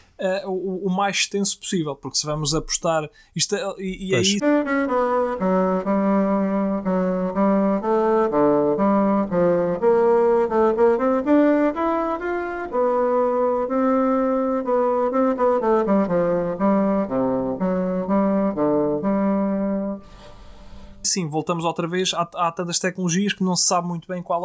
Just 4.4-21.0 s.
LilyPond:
\new Staff \with { instrumentName = "bassoon" } { \time 4/4 \tempo 4 = 123 d'8 cis'8 b4 fis4 g4~ | g4 fis4 g4 a4 | d4 g4 f4 ais4~ | ais8 a8 ais8 c'8 d'4 e'4 |
f'4 b2 c'4~ | c'4 b4 c'8 b8 a8 g8 | f4 g4 c4 fis4 | g4 d4 g2 | }